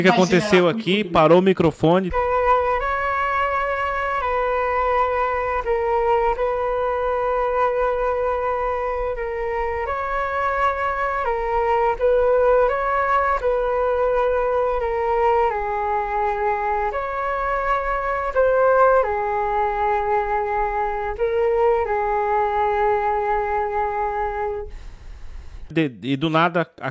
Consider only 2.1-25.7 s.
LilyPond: \new Staff \with { instrumentName = "flute" } { \time 4/4 \tempo 4 = 85 b'4 cis''2 b'4~ | b'4 ais'4 b'2~ | b'2 ais'4 cis''4~ | cis''4 ais'4 b'4 cis''4 |
b'2 ais'4 gis'4~ | gis'4 cis''2 c''4 | gis'2. ais'4 | gis'1 | }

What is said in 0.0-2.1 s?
o que aconteceu aqui, parou o microfone